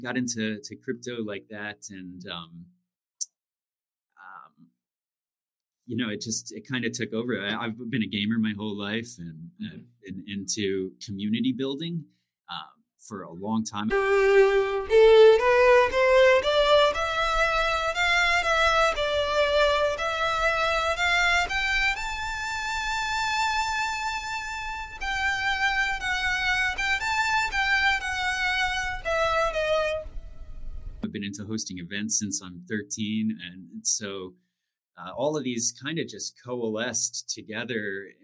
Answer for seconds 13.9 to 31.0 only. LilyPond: \new Staff \with { instrumentName = "violin" } { \time 4/4 \tempo 4 = 119 g'2 a'4 b'4 | c''4 d''4 e''2 | f''4 e''4 d''2 | e''2 f''4 g''4 |
a''1~ | a''2 g''2 | fis''4. g''8 a''4 g''4 | fis''2 e''4 dis''4 | }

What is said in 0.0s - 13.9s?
Got into to crypto like that, and um, you know, it just it kind of took over. I, have been a gamer my whole life and, mm-hmm. been into community building um, for a long time.